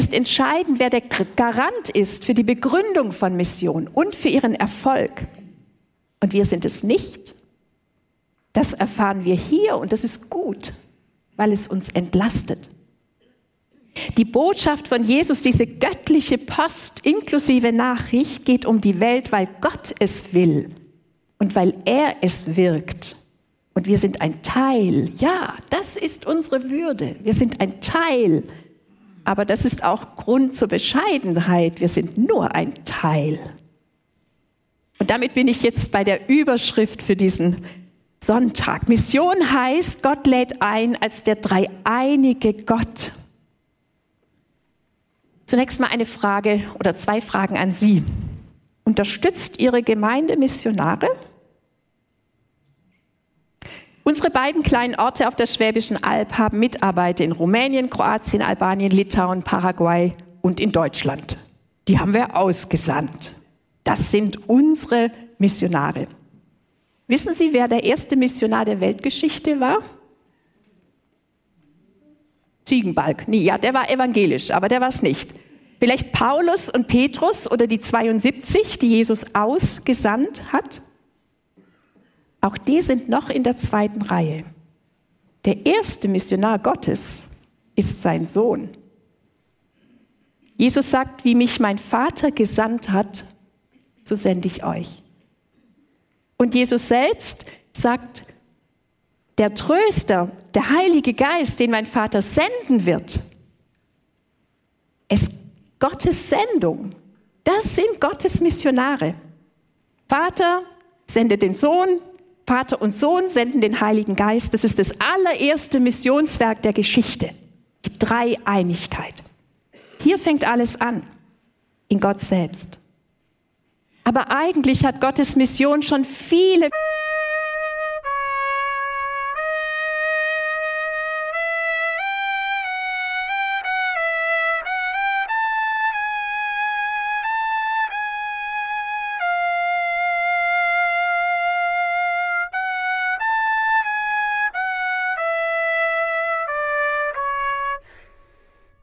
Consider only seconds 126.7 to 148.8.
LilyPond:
\new Staff \with { instrumentName = "trumpet" } { \time 4/4 \tempo 4 = 91 dis''2 cis''2 | dis''2. e''4 | g''4 fis''4 g''8 fis''8 e''4 | fis''8 g''8 a''4 gis''2 |
a''4 gis''2 f''4~ | f''1 | fis''4 a''4 gis''4 fis''4 | e''2 d''4 cis''4 | }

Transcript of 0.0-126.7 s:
ist entscheidend, wer der Garant ist für die Begründung von Mission und für ihren Erfolg. Und wir sind es nicht. Das erfahren wir hier und das ist gut, weil es uns entlastet. Die Botschaft von Jesus, diese göttliche Post inklusive Nachricht, geht um die Welt, weil Gott es will und weil er es wirkt. Und wir sind ein Teil. Ja, das ist unsere Würde. Wir sind ein Teil. Aber das ist auch Grund zur Bescheidenheit. Wir sind nur ein Teil. Und damit bin ich jetzt bei der Überschrift für diesen Sonntag. Mission heißt, Gott lädt ein als der dreieinige Gott. Zunächst mal eine Frage oder zwei Fragen an Sie. Unterstützt Ihre Gemeinde Missionare? Unsere beiden kleinen Orte auf der Schwäbischen Alb haben Mitarbeiter in Rumänien, Kroatien, Albanien, Litauen, Paraguay und in Deutschland. Die haben wir ausgesandt. Das sind unsere Missionare. Wissen Sie, wer der erste Missionar der Weltgeschichte war? Ziegenbalg. Nee, ja, der war evangelisch, aber der war es nicht. Vielleicht Paulus und Petrus oder die 72, die Jesus ausgesandt hat. Auch die sind noch in der zweiten Reihe. Der erste Missionar Gottes ist sein Sohn. Jesus sagt, wie mich mein Vater gesandt hat, so sende ich euch. Und Jesus selbst sagt, der Tröster, der Heilige Geist, den mein Vater senden wird, ist Gottes Sendung. Das sind Gottes Missionare. Vater sendet den Sohn, Vater und Sohn senden den Heiligen Geist. Das ist das allererste Missionswerk der Geschichte. Die Dreieinigkeit. Hier fängt alles an. In Gott selbst. Aber eigentlich hat Gottes Mission schon viele,